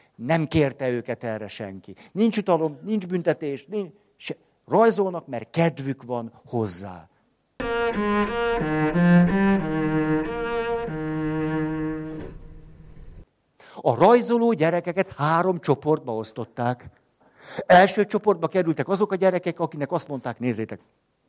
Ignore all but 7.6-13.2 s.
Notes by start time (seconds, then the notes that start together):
7.60 A#3
7.95 G#3
8.27 A#3
8.60 D#3
8.93 F3
9.30 G3
9.60 D#3
10.25 A#3
10.87 D#3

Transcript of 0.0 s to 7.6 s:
nem kérte őket erre senki. Nincs utalom, nincs büntetés, nincs, se, rajzolnak, mert kedvük van hozzá.